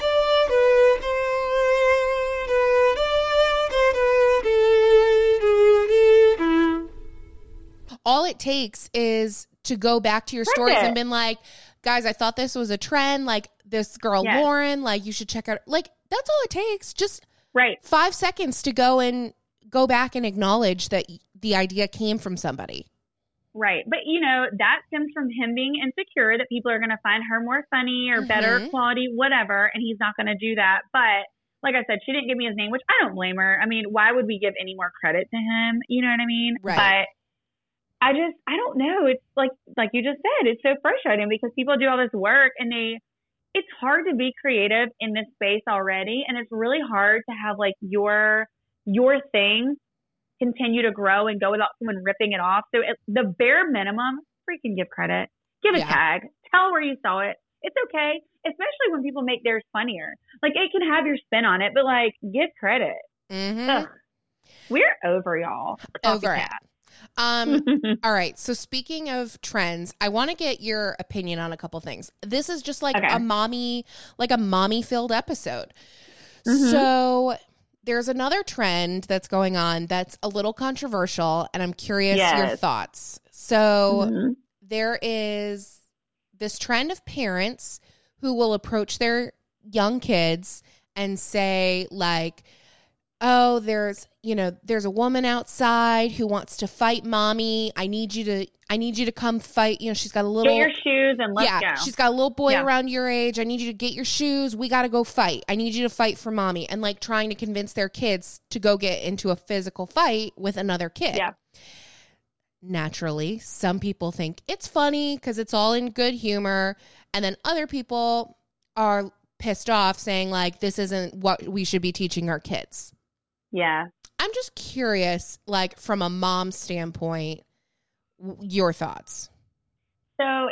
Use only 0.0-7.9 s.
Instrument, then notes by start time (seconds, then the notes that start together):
violin
0.00 D5
0.49 B4
1.01 C5
2.47 B4
2.96 D5
3.71 C5
3.93 B4
4.43 A4
5.40 G#4
5.88 A4
6.38 E4